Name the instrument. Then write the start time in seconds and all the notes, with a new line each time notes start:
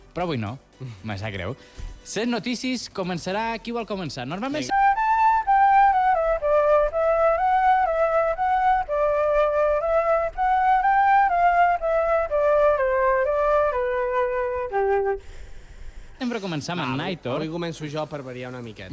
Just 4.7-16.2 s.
flute
4.70 G5
4.95 A5
5.46 G5
5.92 F#5
6.14 E5
6.41 D5
6.92 E5
7.37 F#5
7.86 E5
8.35 F#5
8.88 D5
9.80 E5
10.35 F#5
10.82 G5
11.29 F5
11.80 E5
12.30 D5
12.77 C5
13.25 D5
13.72 B4
14.70 G4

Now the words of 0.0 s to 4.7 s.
Però avui no, me sap greu. Les notícies començarà... Qui vol començar? Normalment Vinga.